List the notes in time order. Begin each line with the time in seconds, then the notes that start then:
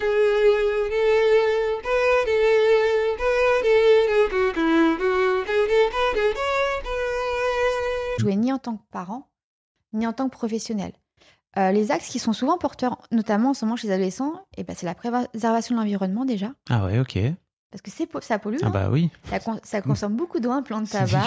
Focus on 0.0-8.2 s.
0.00 G#4
0.90 A4
1.83 B4
2.25 A4
3.18 B4
3.62 A4
4.07 G#4
4.31 F#4
4.55 E4
4.99 F#4
5.46 G#4
5.68 A4
5.92 B4
6.14 G#4
6.35 C#5
6.84 B4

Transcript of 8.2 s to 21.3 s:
jouer, ni en tant que parent, ni en tant que professionnel. Euh, les axes qui sont souvent porteurs, notamment en ce moment chez les adolescents, eh ben, c'est la préservation de l'environnement déjà, Ah ouais, ok. Parce que c'est ça pollue. Ah hein. bah oui, ça, con- ça consomme beaucoup d'eau, un plan de c'est tabac.